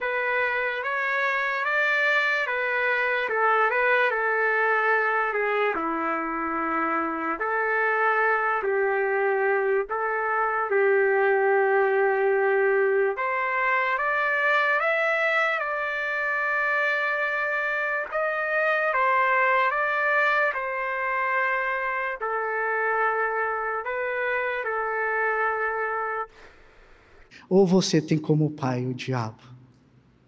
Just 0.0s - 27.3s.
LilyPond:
\new Staff \with { instrumentName = "trumpet" } { \time 4/4 \tempo 4 = 73 b'4 cis''4 d''4 b'4 | a'8 b'8 a'4. gis'8 e'4~ | e'4 a'4. g'4. | a'4 g'2. |
c''4 d''4 e''4 d''4~ | d''2 dis''4 c''4 | d''4 c''2 a'4~ | a'4 b'4 a'2 | }